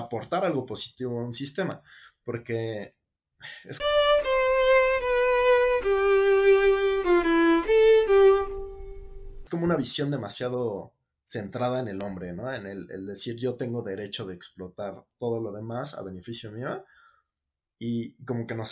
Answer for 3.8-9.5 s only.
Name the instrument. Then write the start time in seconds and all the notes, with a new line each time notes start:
violin
3.80 D5
4.24 C5
5.01 B4
5.83 G4
7.04 F4
7.23 E4
7.66 A4
8.07 G4